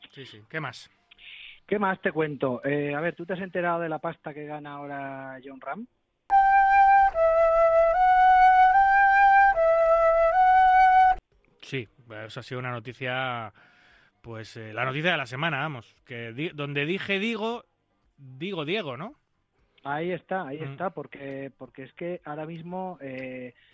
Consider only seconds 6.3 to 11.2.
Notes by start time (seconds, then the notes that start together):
6.30 G5
7.14 E5
7.93 F#5
8.73 G5
9.54 E5
10.32 F#5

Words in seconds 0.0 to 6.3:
Sí, sí. ¿Qué más? ¿Qué más te cuento? Eh, a ver, ¿tú te has enterado de la pasta que gana ahora John Ram?